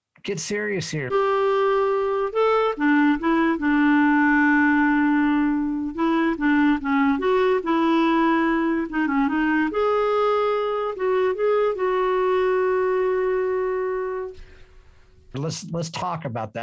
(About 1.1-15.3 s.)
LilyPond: \new Staff \with { instrumentName = "clarinet" } { \time 4/4 \tempo 4 = 145 g'2. a'4 | d'4 e'4 d'2~ | d'2.~ d'8. e'16~ | e'8. d'4 cis'4 fis'4 e'16~ |
e'2~ e'8. dis'8 cis'8 dis'16~ | dis'8. gis'2. fis'16~ | fis'8. gis'4 fis'2~ fis'16~ | fis'1 | }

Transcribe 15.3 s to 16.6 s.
Let's let's talk about that.